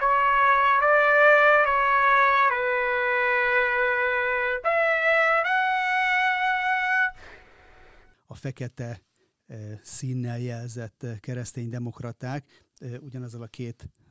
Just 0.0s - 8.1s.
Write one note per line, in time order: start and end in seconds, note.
0.00 0.81 C#5
0.81 1.65 D5
1.65 2.50 C#5
2.50 4.61 B4
4.64 5.44 E5
5.44 7.13 F#5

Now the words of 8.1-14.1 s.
a fekete színnel jelzett kereszténydemokraták ugyanazzal a két